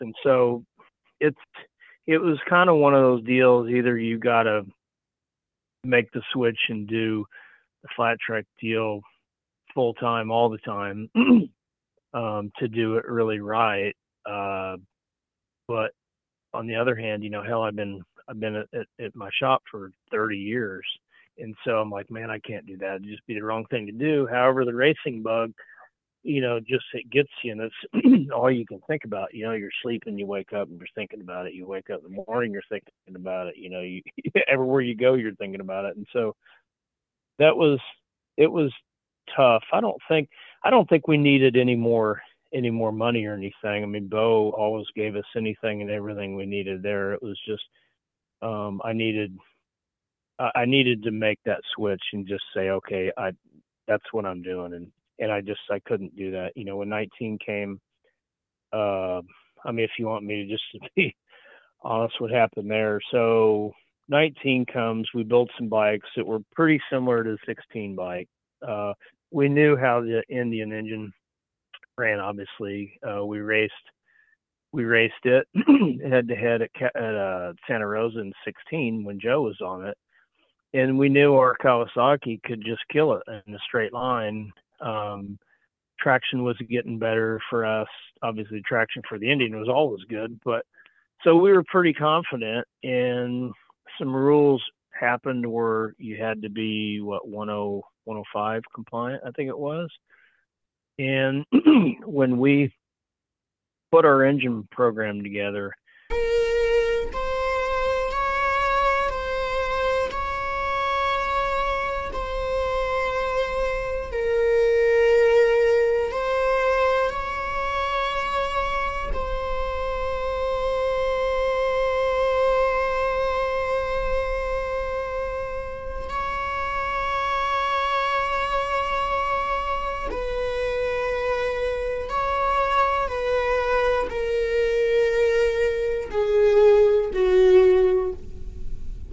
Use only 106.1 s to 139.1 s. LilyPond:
\new Staff \with { instrumentName = "viola" } { \time 4/4 \tempo 4 = 60 ais'4 c''4 cis''4 c''4 | cis''2 c''2 | ais'2 c''4 cis''4~ | cis''4 c''2.~ |
c''1 | cis''1 | b'2 cis''4 b'4 | ais'2 gis'4 fis'4 | }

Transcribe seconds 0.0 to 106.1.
And so it's it was kind of one of those deals. Either you got to make the switch and do the flat track deal full time all the time um, to do it really right. Uh, but on the other hand, you know, hell, I've been I've been at, at, my shop for 30 years. And so I'm like, man, I can't do that. It'd just be the wrong thing to do. However, the racing bug, you know, just it gets you, and it's all you can think about. You know, you're sleeping, you wake up, and you're thinking about it. You wake up in the morning, you're thinking about it. You know, you everywhere you go, you're thinking about it. And so that was it was tough. I don't think I don't think we needed any more any more money or anything. I mean, Bo always gave us anything and everything we needed there. It was just um, I needed I needed to make that switch and just say, okay, I that's what I'm doing, and and I just I couldn't do that. You know, when 19 came, uh, I mean, if you want me to just be honest, what happened there? So 19 comes, we built some bikes that were pretty similar to the 16 bike. Uh, we knew how the Indian engine ran. Obviously, uh, we raced we raced it head to head at, at uh, Santa Rosa in 16 when Joe was on it, and we knew our Kawasaki could just kill it in a straight line. Um, traction was getting better for us. Obviously, traction for the Indian was always good, but so we were pretty confident. And some rules happened where you had to be what 10 105 compliant, I think it was. And when we put our engine program together,